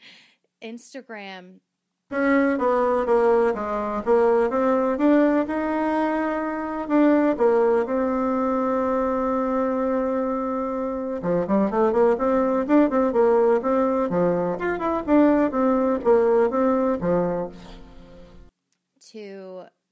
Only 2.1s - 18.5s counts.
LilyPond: \new Staff \with { instrumentName = "bassoon" } { \time 4/4 \tempo 4 = 125 cis'4 b4 ais4 gis4 | ais4 c'4 d'4 dis'4~ | dis'2 d'4 ais4 | c'1~ |
c'2. f8 g8 | a8 ais8 c'4 d'8 c'8 ais4 | c'4 f4 f'8 e'8 d'4 | c'4 ais4 c'4 f4 | }